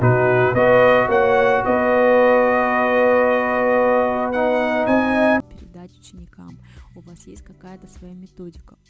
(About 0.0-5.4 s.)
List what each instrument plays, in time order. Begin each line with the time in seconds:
0.00 tuba B2, trombone D#4, horn F#4, trumpet B4
0.53 tuba B3, trombone F#4, horn B4, trumpet D#5
1.08 tuba A#3, horn C#5, trumpet F#5
1.64 tuba B3, horn B4, trumpet D#5
4.32 trombone D#4, trumpet F#5
4.86 tuba C4, horn D#5, trumpet G#5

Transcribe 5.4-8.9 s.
передать ученикам, у вас есть какая-то своя методика.